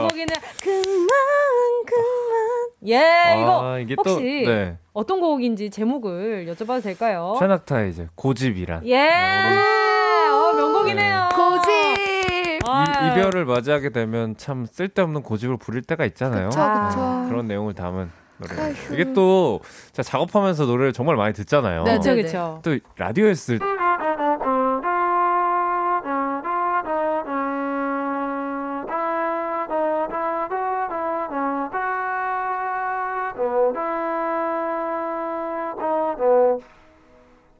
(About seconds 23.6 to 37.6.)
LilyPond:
\new Staff \with { instrumentName = "trombone" } { \time 4/4 \tempo 4 = 148 g'8 f'8 dis'8 d'8 c'4 f'4~ | f'2 cis'4 f'4 | dis'4 cis'2.~ | cis'4 e'2 dis'4 |
e'4 fis'4 e'4 cis'4 | fis'1 | b4 e'2.~ | e'2 dis'4 b4 | }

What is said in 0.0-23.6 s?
명곡이네. 그만, 그만. 예, 아, 이거. 이게 혹시 또, 네. 어떤 곡인지 제목을 여쭤봐도 될까요? 최낙타의 이제 고집이란. 예! 네, 어, 명곡이네요. 네. 고집! 이, 이별을 맞이하게 되면 참 쓸데없는 고집을 부릴 때가 있잖아요. 그쵸, 그쵸. 네, 그런 내용을 담은 노래. 이게 또 작업하면서 노래를 정말 많이 듣잖아요. 네, 그렇죠. 또 라디오에서 들을